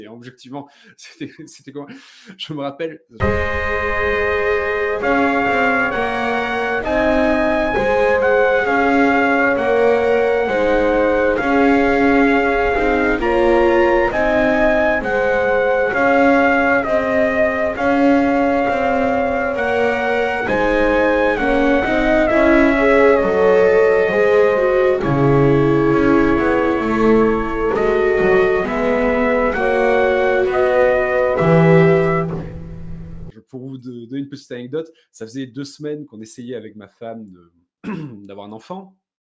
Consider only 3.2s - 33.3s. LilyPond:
<<
  \new Staff \with { instrumentName = "trumpet" } { \time 4/4 \tempo 4 = 66 dis''2 f''4 fis''4 | gis''4. fis''8 f''4 fis''4~ | fis''4 f''2 ais''4 | gis''4 fis''4 f''4 dis''4 |
f''2 fis''4 gis''4 | fis''4 e''4 dis''2 | cis''2. dis''4 | e''4 fis''4 dis''4 e''4 | }
  \new Staff \with { instrumentName = "horn" } { \time 4/4 c''2 cis''2 | dis''4 c''4 cis''2 | c''4 gis'2 cis''4 | dis''4 c''4 cis''4 dis''4 |
cis''2. c''4 | cis''8 dis''4 cis''4. c''4 | gis'2 a'2 | b'4 cis''4 b'2 | }
  \new Staff \with { instrumentName = "viola" } { \time 4/4 gis'2. ais'4 | dis'4 gis'2 ais'4 | dis'4 cis'4. dis'8 f'4 | dis'4 gis'2.~ |
gis'2 ais'4 dis'4 | cis'8 dis'8 e'8 gis'8 a'4 gis'8 fis'8 | e'2. fis'4 | b4 fis'2 g'4 | }
  \new Staff \with { instrumentName = "double bass" } { \time 4/4 gis2 cis'8 c'8 ais4 | c'4 gis4 cis'4 ais4 | gis4 cis'4. c'8 ais4 | c'4 gis4 cis'4 c'4 |
cis'4 c'4 ais4 gis4 | ais8 c'8 cis'4 fis4 gis4 | cis4 cis'8 b8 a4 gis8 fis8 | gis4 ais4 b4 e4 | }
>>